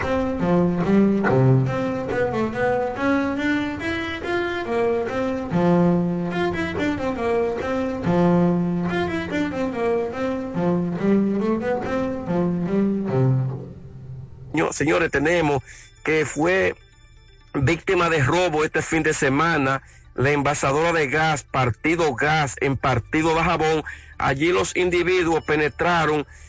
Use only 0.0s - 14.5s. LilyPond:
\new Staff \with { instrumentName = "double bass" } { \time 4/4 \tempo 4 = 142 c'4 f4 g4 c4 | c'4 b8 a8 b4 cis'4 | d'4 e'4 f'4 ais4 | c'4 f2 f'8 e'8 |
d'8 c'8 ais4 c'4 f4~ | f4 f'8 e'8 d'8 c'8 ais4 | c'4 f4 g4 a8 b8 | c'4 f4 g4 c4 | }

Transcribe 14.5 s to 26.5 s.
señores, tenemos que fue víctima de robo este fin de semana la envasadora de gas, partido gas en partido de jabón. Allí los individuos penetraron,